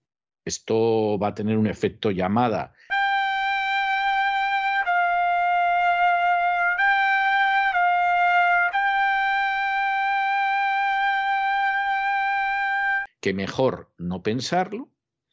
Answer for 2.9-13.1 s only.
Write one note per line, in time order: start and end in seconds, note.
2.90 4.84 G5
4.85 6.77 F5
6.77 7.73 G5
7.73 8.70 F5
8.72 13.06 G5